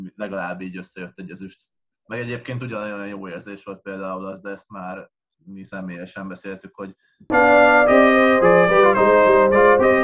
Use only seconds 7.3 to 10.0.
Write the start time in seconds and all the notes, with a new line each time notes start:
7.30 B3 D4 D5 F5
7.86 C4 G4 D#5
8.13 C5
8.40 F3 G#4 D5
8.68 G3 G4 B4
8.83 F4
8.93 G#3 D#4 C5
9.26 G3
9.51 G#3 F4 D5
9.78 C4 G4 D#5